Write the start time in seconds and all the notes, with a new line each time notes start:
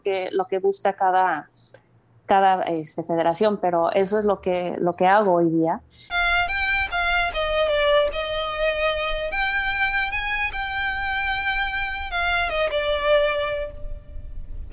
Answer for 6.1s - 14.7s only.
6.10 F5
6.48 G5
6.91 F5
7.33 D#5
7.68 D5
8.12 D#5
9.31 G5
10.11 G#5
10.52 G5
12.11 F5
12.49 D#5
12.71 D5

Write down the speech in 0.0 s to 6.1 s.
que, lo que busca cada, cada este, federación, pero eso es lo que, lo que hago hoy día.